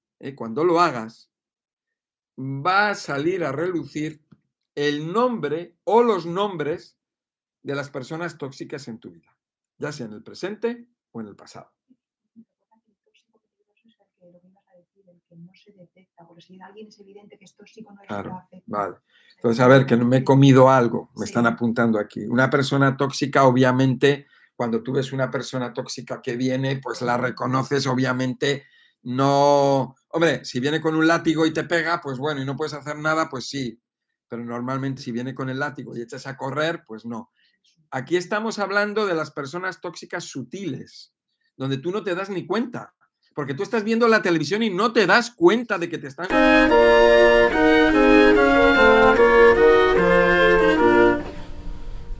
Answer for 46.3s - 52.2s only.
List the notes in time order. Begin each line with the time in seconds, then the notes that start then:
46.30 C4 D#4 D#5 G#5
46.69 A#3 F4 D5 A#5
47.51 D#4 A#4 F#5
47.90 C4 G#4 G#5
48.35 C#4 F5
48.54 A#4
48.74 A3 C4 C5
49.15 A#3 F4 A#4 C#5
49.55 D#3 F#4 D#5
49.96 F3 F4 C5
50.37 A4
50.59 D#4
50.76 A#2 D4 F4 A#4